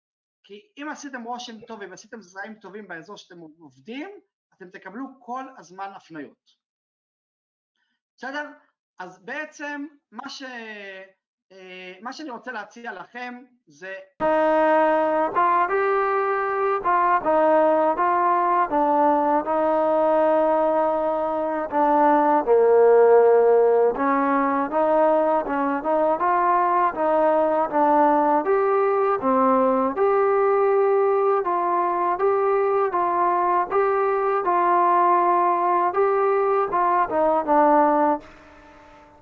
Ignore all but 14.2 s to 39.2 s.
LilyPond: \new Staff \with { instrumentName = "trombone" } { \time 4/4 \tempo 4 = 80 dis'4. f'8 g'4. f'8 | dis'4 f'4 d'4 dis'4~ | dis'2 d'4 ais4~ | ais4 cis'4 dis'4 cis'8 dis'8 |
f'4 dis'4 d'4 g'4 | c'4 g'2 f'4 | g'4 f'4 g'4 f'4~ | f'4 g'4 f'8 dis'8 d'4 | }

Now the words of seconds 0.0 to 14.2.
כי אם עשיתם רושם טוב ועשיתם זרעים טובים באזור שאתם עובדים, אתם תקבלו כל הזמן הפניות. בסדר? אז בעצם מה, ש, אה, מה שאני רוצה להציע לכם זה,